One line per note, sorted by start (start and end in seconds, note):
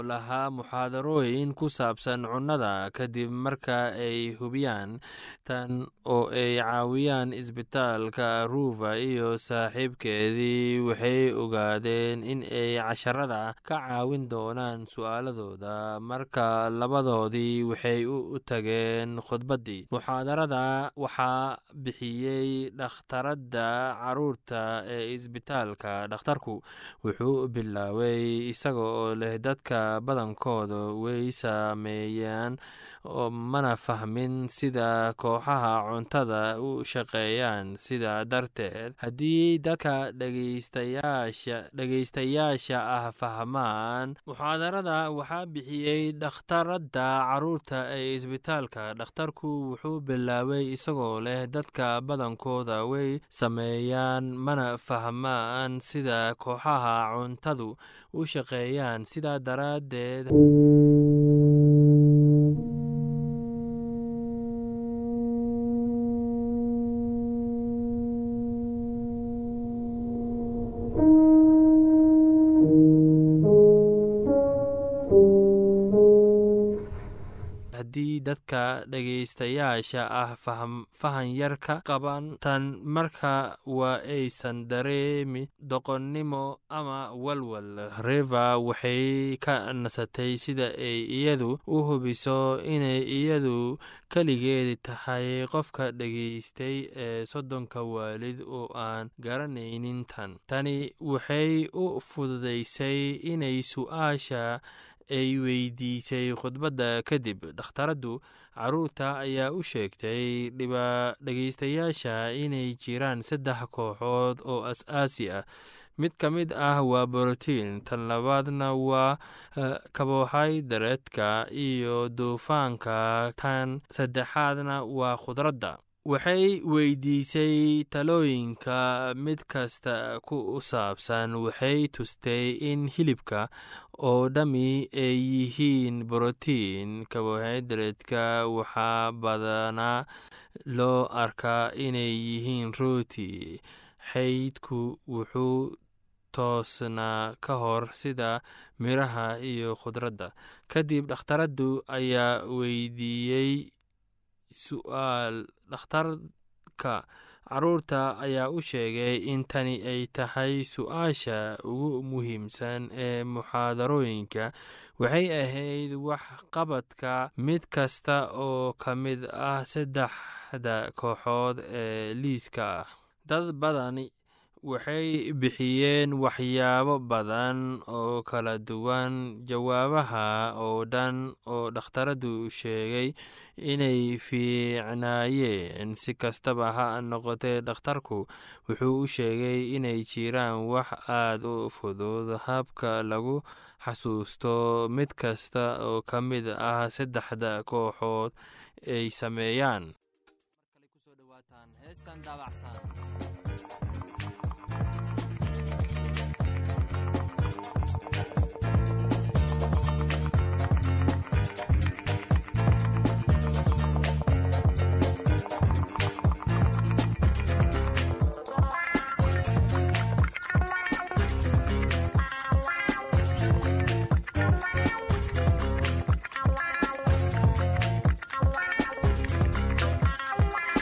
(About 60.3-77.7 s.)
60.30 62.55 D3
62.55 70.97 A#3
70.97 72.61 D#4
72.61 73.42 D#3
73.42 74.25 G#3
74.26 75.08 C#4
75.09 75.91 G3
75.91 76.73 G#3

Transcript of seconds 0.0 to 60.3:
lahaa muxaadarooyin ku saabsan cunnada kadib marka ay hubiyaan tan oo ay caawiyaan isbitaalka ruufa iyo saaxiibkeedii waxay ogaadeen in ay casharada ka caawin doonaan su'aaladooda. Marka labadoodii waxay u tageen khudbaddii muxaadarada waxaa bixiyey dhakhtaradda carruurta ee isbitaalka dhakhtarku wuxuu bilaabay isagoo oo leh dadka badankooda way saameeyaan mana fahmin sida kooxaha cuntada u shaqeeyaan. Sidaa darteed haddii dadka dhegaystayaasha ah fahmaan muxaadarada waxaa bixiyey dhakhtaradda carruurta ee isbitaalka. Dhakhtarku wuxuu bilaabay isagoo leh dadka badankooda way sameeyaan mana fahmaan sida kooxaha cuntadu u shaqeeyaan. Sidaa daraaddeed